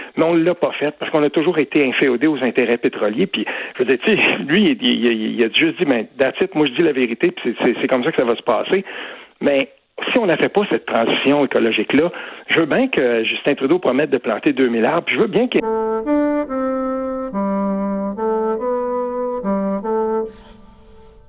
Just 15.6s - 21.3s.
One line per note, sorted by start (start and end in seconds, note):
15.60 16.02 A3
16.05 16.47 D4
16.47 17.32 C4
17.32 18.15 G3
18.15 18.58 A3
18.58 19.42 B3
19.43 19.82 G3
19.82 20.24 A3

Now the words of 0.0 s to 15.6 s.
mais on l'a pas fait parce qu'on a toujours été inféodé aux intérêts pétroliers. Puis, je veux dire, lui, il, il, a juste dit, ben, that's moi, je dis la vérité, puis c'est comme ça que ça va se passer. Mais si on n'a fait pas cette transition écologique-là, je veux bien que Justin Trudeau promette de planter 2000 arbres, je veux bien qu'il